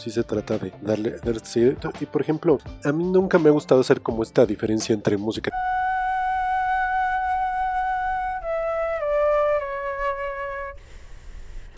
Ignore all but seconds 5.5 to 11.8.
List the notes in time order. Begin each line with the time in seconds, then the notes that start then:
5.50 F#5
8.41 E5
9.00 D5
9.59 C#5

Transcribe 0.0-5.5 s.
Sí se trata de darle, darle seguimiento. Y por ejemplo, a mí nunca me ha gustado hacer como esta diferencia entre música